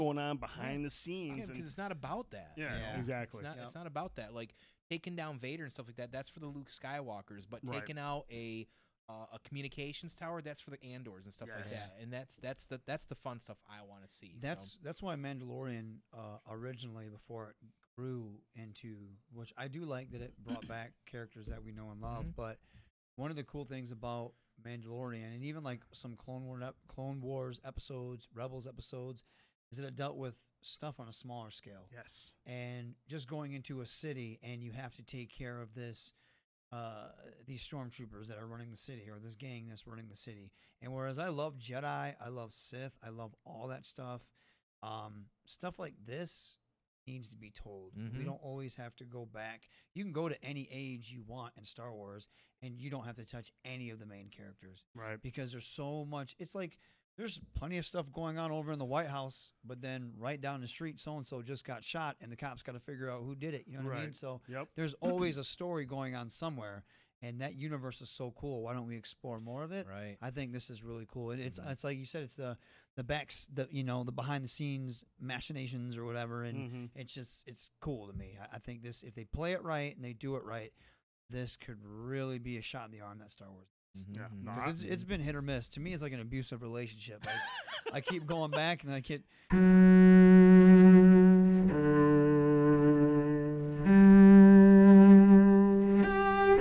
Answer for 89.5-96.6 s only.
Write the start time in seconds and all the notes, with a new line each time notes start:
89.51 F#3
91.71 D3
93.85 G3
96.03 G4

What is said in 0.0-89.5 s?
going on behind the scenes? because it's not about that. yeah, Yeah. exactly. It's not. Yep. It's not about that. Like taking down Vader and stuff like that. That's for the Luke Skywalkers. But Right. taking out a uh, a communications tower, that's for the Andors and stuff like that. And that's that's the that's the fun stuff I want to see. That's so. that's why Mandalorian uh, originally before it grew into which I do like that it brought back characters that we know and love. Mhm. But one of the cool things about Mandalorian and even like some Clone War Clone Wars episodes, Rebels episodes, is that it dealt with stuff on a smaller scale. yes. and just going into a city and you have to take care of this uh these stormtroopers that are running the city or this gang that's running the city and whereas i love jedi i love sith i love all that stuff um stuff like this needs to be told we Mhm. don't always have to go back you can go to any age you want in star wars and you don't have to touch any of the main characters Right. because there's so much. It's like there's plenty of stuff going on over in the White House, but then right down the street, so and so just got shot, and the cops got to figure out who did it. You know what I mean? So Yep. there's always a story going on somewhere, and that universe is so cool. Why don't we explore more of it? right. I think this is really cool. And it's Mhm. it's like you said, it's the the backs, the you know, the behind the scenes machinations or whatever, and Mhm. it's just it's cool to me. I, I think this if they play it right and they do it right, this could really be a shot in the arm that Star Wars. Mhm, Yeah. mhm. No, 'Cause it's, it's been hit or miss. To me, it's like an abusive relationship. Like, I keep going back and then I get